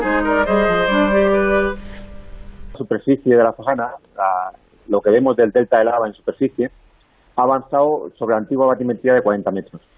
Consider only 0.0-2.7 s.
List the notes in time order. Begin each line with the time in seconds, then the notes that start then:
0.00 G#3 D#4 G#4 C5
0.24 A#4 D5
0.45 G3 G#4 C5 D#5
0.67 F3
0.87 G3 D4 D5
1.11 G4
1.32 B4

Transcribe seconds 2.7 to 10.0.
superficie de la Fajana, la- lo que vemos del delta de lava en superficie, ha avanzado sobre la antigua batimetría de 40 metros.